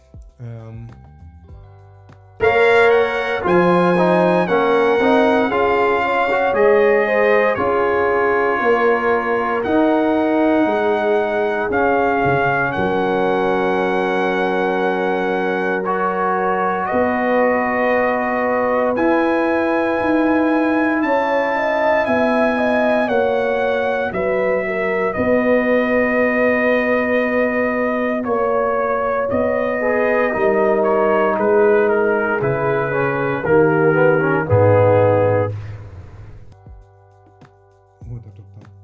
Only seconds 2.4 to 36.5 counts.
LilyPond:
<<
  \new Staff \with { instrumentName = "trumpet" } { \time 4/4 \tempo 4 = 58 f''8 fis''8 gis''4 fis''4 f''4 | dis''4 cis''2 fis''4~ | fis''4 f''4 fis''2~ | fis''4 cis''4 dis''2 |
gis''2 a''4 gis''4 | fis''4 e''4 dis''2~ | dis''4 cis''4 dis''4. cis''8 | b'8 ais'8 b'4 ais'4 gis'4 | }
  \new Staff \with { instrumentName = "horn" } { \time 4/4 cis''4 c''4 ais'4 gis'8 cis''8~ | cis''8 c''8 gis'4 ais'2 | gis'2 ais'2~ | ais'2 b'2~ |
b'2 cis''8 dis''8 e''8 dis''8 | cis''4 b'8 ais'8 b'2~ | b'4 cis''4. b'8 ais'4 | gis'2 g'4 dis'4 | }
  \new Staff \with { instrumentName = "trombone" } { \time 4/4 ais'4 f'8 dis'8 cis'8 dis'8 f'8. fis'16 | gis'4 f'2 dis'4~ | dis'4 cis'2.~ | cis'4 fis'2. |
e'1 | fis'1~ | fis'2~ fis'8 gis'8 dis'4~ | dis'4 e'8 cis'8 ais8 b16 cis'16 b4 | }
  \new Staff \with { instrumentName = "tuba" } { \time 4/4 ais4 f4 ais8 c'8 cis'4 | gis4 cis'4 ais4 dis'4 | gis4 cis'8 cis8 fis2~ | fis2 b2 |
e'4 dis'4 cis'4 b4 | ais4 fis4 b2~ | b4 ais4 b4 g4 | gis4 cis4 dis4 gis,4 | }
>>